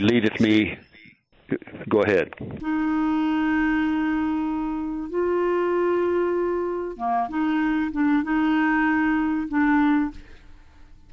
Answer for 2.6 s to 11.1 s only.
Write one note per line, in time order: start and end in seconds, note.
2.60 5.09 D#4
5.09 6.97 F4
6.97 7.28 A#3
7.28 7.91 D#4
7.92 8.23 D4
8.23 9.48 D#4
9.48 10.10 D4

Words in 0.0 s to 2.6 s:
leadeth me. Go ahead.